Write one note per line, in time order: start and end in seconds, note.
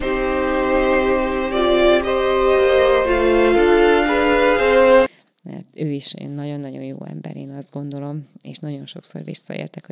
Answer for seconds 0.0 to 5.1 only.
0.00 2.55 C4
0.00 1.53 D#4
0.00 2.06 G4
0.00 1.51 C5
1.51 2.03 F4
1.51 2.01 D5
2.03 3.05 G4
2.03 3.53 C5
2.03 3.05 D#5
2.56 3.05 A#3
3.05 3.55 A3
3.05 4.05 F4
3.05 5.06 F5
3.53 4.57 D4
3.53 4.04 A4
4.05 5.06 G#4
4.05 4.57 B4
4.57 5.06 C4
4.57 5.06 C5